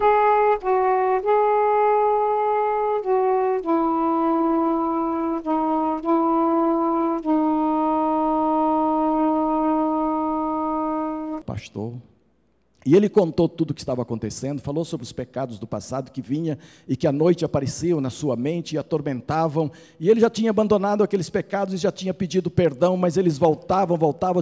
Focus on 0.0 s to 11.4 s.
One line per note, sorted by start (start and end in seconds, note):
0.00 0.57 G#4
0.61 1.21 F#4
1.22 3.01 G#4
3.01 3.60 F#4
3.60 5.40 E4
5.41 6.00 D#4
6.00 7.20 E4
7.20 11.40 D#4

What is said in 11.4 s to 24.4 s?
pastor. E ele contou tudo o que estava acontecendo, falou sobre os pecados do passado que vinha e que à noite apareciam na sua mente e atormentavam. E ele já tinha abandonado aqueles pecados e já tinha pedido perdão, mas eles voltavam, voltavam,